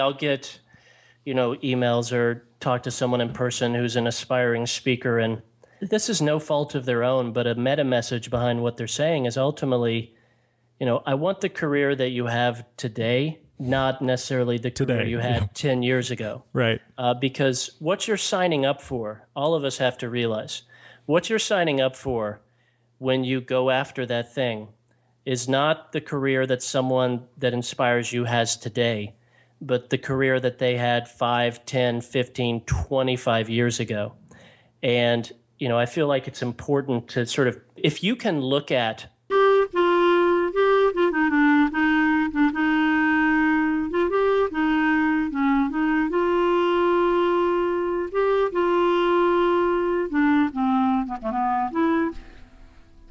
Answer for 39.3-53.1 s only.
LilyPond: \new Staff \with { instrumentName = "clarinet" } { \time 4/4 \tempo 4 = 150 g'4 f'2 g'4 | f'8 dis'8 d'4 dis'4. d'8 | dis'2.~ dis'8 f'8 | g'4 dis'2 cis'4 |
dis'4 f'2.~ | f'2 g'4 f'4~ | f'2. d'4 | c'4. b16 a16 b4 e'4 | }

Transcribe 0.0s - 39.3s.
I'll get, you know, emails or talk to someone in person who's an aspiring speaker, and this is no fault of their own, but a meta message behind what they're saying is ultimately, you know, I want the career that you have today, not necessarily the career you had yeah. 10 years ago. Right. Uh, because what you're signing up for, all of us have to realize what you're signing up for when you go after that thing is not the career that someone that inspires you has today, but the career that they had 5, 10, 15, 25 years ago. And, you know, I feel like it's important to sort of, if you can look at,